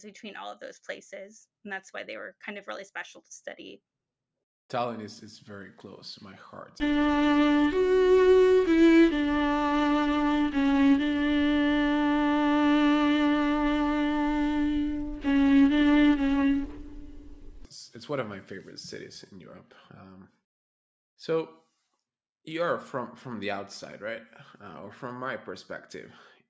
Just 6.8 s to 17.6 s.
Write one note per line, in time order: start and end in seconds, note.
6.80 7.71 D4
7.71 8.65 F#4
8.66 9.10 E4
9.10 10.51 D4
10.53 10.98 C#4
10.98 15.20 D4
15.24 15.70 C#4
15.70 16.16 D4
16.16 16.63 C#4